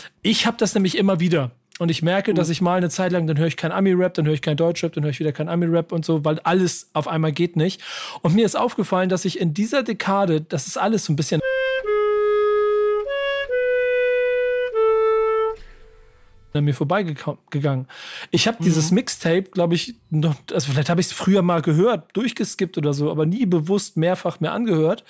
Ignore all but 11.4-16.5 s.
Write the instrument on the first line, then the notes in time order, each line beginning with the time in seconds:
clarinet
11.40 C5
11.83 G#4
13.05 C#5
13.48 B4
14.72 A4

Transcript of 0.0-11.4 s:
Ich habe das nämlich immer wieder. Und ich merke, dass ich mal eine Zeit lang, dann höre ich kein Ami-Rap, dann höre ich kein Deutschrap, dann höre ich wieder kein Ami-Rap und so, weil alles auf einmal geht nicht. Und mir ist aufgefallen, dass ich in dieser Dekade, das ist alles so ein bisschen